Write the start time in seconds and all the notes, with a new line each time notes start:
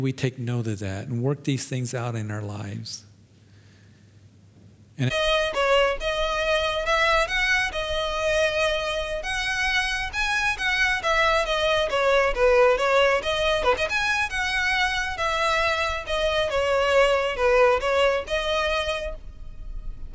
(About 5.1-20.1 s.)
5.10 D#5
5.54 C#5
6.00 D#5
6.85 E5
7.27 F#5
7.72 D#5
9.22 F#5
10.13 G#5
10.58 F#5
11.02 E5
11.45 D#5
11.90 C#5
12.34 B4
12.77 C#5
13.22 D#5
13.63 B4
13.77 D#5
13.89 G#5
14.29 F#5
15.17 E5
16.06 D#5
16.49 C#5
17.36 B4
17.80 C#5
18.27 D#5